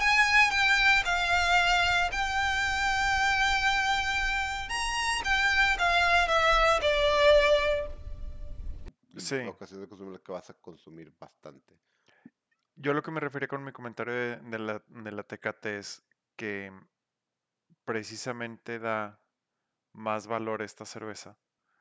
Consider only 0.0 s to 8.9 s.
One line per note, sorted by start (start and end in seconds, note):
0.00 0.50 G#5
0.50 1.03 G5
1.05 2.10 F5
2.11 4.69 G5
4.69 5.22 A#5
5.24 5.77 G5
5.78 6.28 F5
6.28 6.80 E5
6.81 7.86 D5